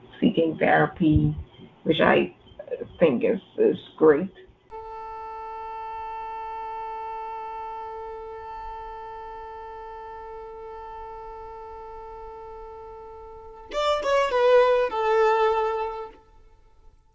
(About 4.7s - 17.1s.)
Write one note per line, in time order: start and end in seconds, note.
4.70 13.70 A4
13.72 14.02 D5
14.02 14.31 C#5
14.31 14.89 B4
14.89 16.09 A4